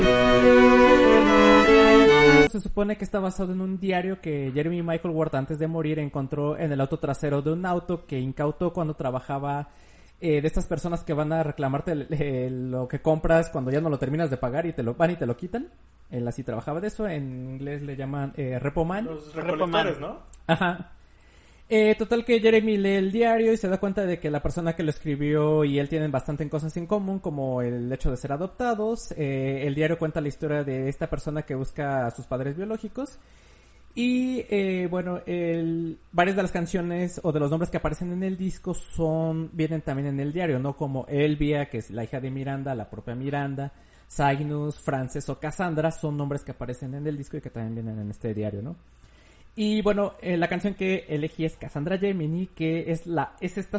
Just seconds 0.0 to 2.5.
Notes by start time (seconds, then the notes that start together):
0.00 B2 B3 F#4 D#5
0.42 B3 B4
0.85 D4
1.03 A3
1.22 G#3 B4 E5
1.65 A3 C#4 A4
2.06 D3 D4 F#5
2.24 C#4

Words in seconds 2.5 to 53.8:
Se supone que está basado en un diario que Jeremy Michael Ward antes de morir encontró en el auto trasero de un auto que incautó cuando trabajaba eh, de estas personas que van a reclamarte el- el- lo que compras cuando ya no lo terminas de pagar y te lo van y te lo quitan. Él así trabajaba de eso. En inglés le llaman eh, repoman. Los recolectores, ¿no? Ajá. Eh, total que Jeremy lee el diario y se da cuenta de que la persona que lo escribió y él tienen bastante cosas en común, como el hecho de ser adoptados. Eh, el diario cuenta la historia de esta persona que busca a sus padres biológicos. Y eh, bueno, el, varias de las canciones o de los nombres que aparecen en el disco son vienen también en el diario, ¿no? Como Elvia, que es la hija de Miranda, la propia Miranda, Cygnus, Frances o Cassandra, son nombres que aparecen en el disco y que también vienen en este diario, ¿no? Y bueno, eh, la canción que elegí es Cassandra Gemini, que es la es esta